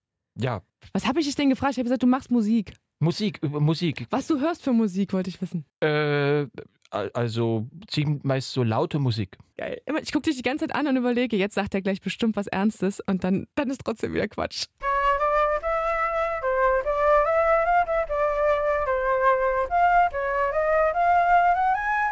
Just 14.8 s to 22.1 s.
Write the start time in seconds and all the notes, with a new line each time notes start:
14.82 C#5
15.18 D5
15.62 E5
16.41 C5
16.85 D5
17.25 E5
17.65 F5
17.86 E5
18.08 D5
18.86 C5
19.69 F5
20.12 C#5
20.51 D#5
20.93 F5
21.54 F#5
21.74 G#5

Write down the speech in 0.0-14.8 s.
Ja, Was habe ich dich denn gefragt? Ich habe gesagt, du machst Musik. Musik, über Musik. Was du hörst für Musik, wollte ich wissen. Äh, also meist so laute Musik. Geil. Ich gucke dich die ganze Zeit an und überlege, jetzt sagt er gleich bestimmt was Ernstes und dann, dann ist trotzdem wieder Quatsch.